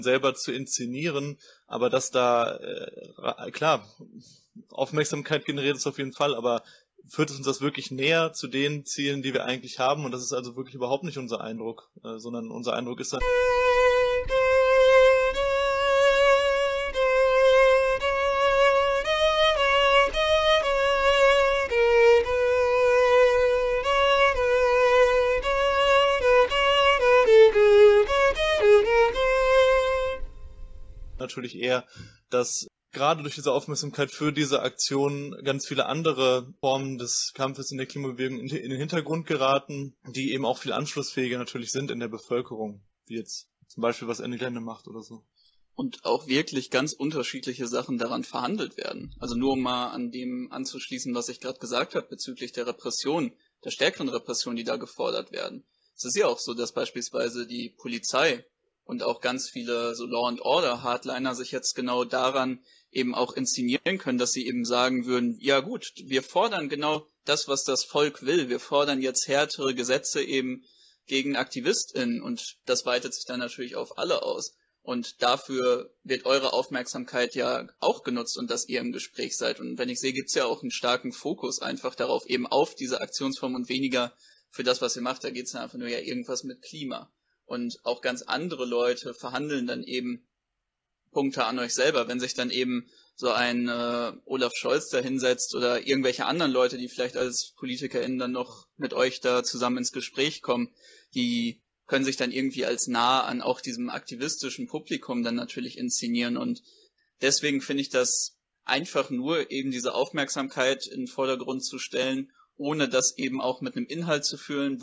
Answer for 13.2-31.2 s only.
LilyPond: \new Staff \with { instrumentName = "violin" } { \time 4/4 \tempo 4 = 113 b'2 c''2 | cis''2. c''4~ | c''4 cis''2 dis''4 | cis''4 dis''4 cis''2 |
ais'4 b'2. | cis''4 b'2 cis''4~ | cis''8 b'8 cis''4 b'8 a'8 gis'4 | cis''8 dis''8 gis'8 ais'8 c''2 | }